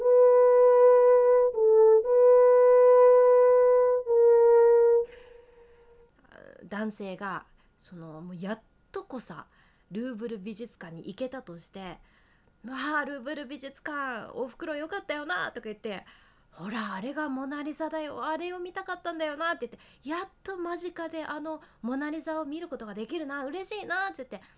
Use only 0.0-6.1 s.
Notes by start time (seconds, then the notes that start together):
0.00 B4
1.53 A4
2.03 B4
4.06 A#4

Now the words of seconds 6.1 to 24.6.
男性がそのもうやっとこさルーブル美術館に行けたとして「わあルーブル美術館おふくろよかったよな」とか言って「ほらあれがモナ・リザだよ。あれを見たかったんだよな」って言ってやっと間近であのモナ・リザを見ることができるな。嬉しいなって言って